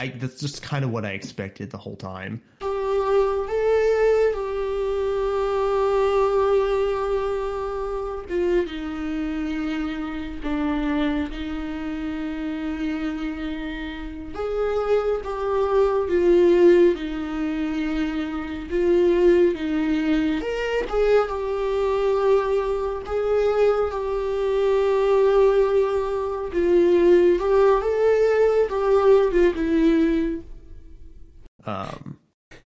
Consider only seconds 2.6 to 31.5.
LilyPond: \new Staff \with { instrumentName = "viola" } { \time 4/4 \tempo 4 = 69 g'4 a'4 g'2~ | g'2~ g'8 f'8 dis'4~ | dis'4 d'4 dis'2~ | dis'4. gis'4 g'4 f'8~ |
f'8 dis'2 f'4 dis'8~ | dis'8 ais'8 gis'8 g'2 gis'8~ | gis'8 g'2. f'8~ | f'8 g'8 a'4 g'8. f'16 e'4 | }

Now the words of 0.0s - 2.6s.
I, I that's just kind of what I expected the whole time.